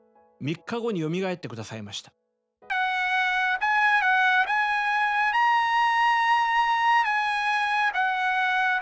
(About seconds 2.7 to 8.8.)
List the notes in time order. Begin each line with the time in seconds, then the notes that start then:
2.70 F#5
3.60 G#5
4.02 F#5
4.46 G#5
5.32 A#5
7.04 G#5
7.93 F#5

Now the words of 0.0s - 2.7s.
3日後によみがえってくださいました。